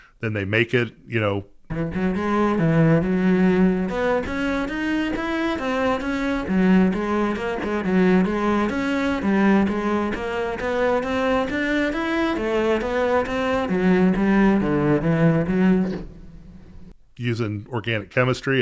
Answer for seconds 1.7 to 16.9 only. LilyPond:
\new Staff \with { instrumentName = "cello" } { \time 4/4 \tempo 4 = 135 e8 fis8 gis4 e4 fis4~ | fis4 b8. cis'4 dis'4 e'16~ | e'8. c'4 cis'4 fis4 gis16~ | gis8. ais8 gis8 fis4 gis4 cis'16~ |
cis'4 g4 gis4 ais4 | b4 c'4 d'4 e'4 | a4 b4 c'4 fis4 | g4 d4 e4 fis4 | }